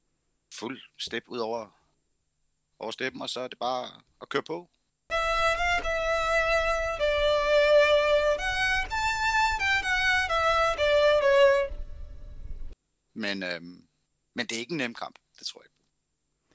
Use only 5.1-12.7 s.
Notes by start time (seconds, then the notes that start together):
5.10 E5
5.57 F5
5.83 E5
6.99 D5
8.38 F#5
8.90 A5
9.59 G5
9.82 F#5
10.29 E5
10.77 D5
11.21 C#5